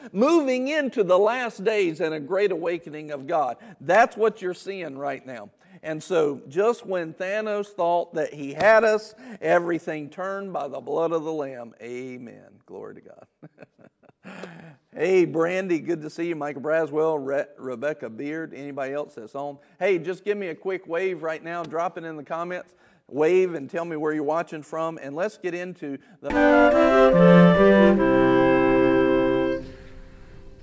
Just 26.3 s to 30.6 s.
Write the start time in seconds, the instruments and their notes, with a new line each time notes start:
26.30 cello B3, clarinet D4 G5, horn D5
26.51 clarinet F5
26.71 cello C4, clarinet E4 E5
26.90 clarinet G4, horn C5
27.11 cello F3, clarinet D5
27.17 clarinet A4
27.55 cello G3, clarinet G4, horn B4
27.77 clarinet F4
27.95 cello C3, clarinet E4 C5, horn G4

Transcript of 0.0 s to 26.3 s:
moving into the last days and a great awakening of God. That's what you're seeing right now. And so, just when Thanos thought that he had us, everything turned by the blood of the Lamb. Amen. Glory to God. hey, Brandy, good to see you. Michael Braswell, Re- Rebecca Beard, anybody else that's on. Hey, just give me a quick wave right now. Drop it in the comments. Wave and tell me where you're watching from. And let's get into the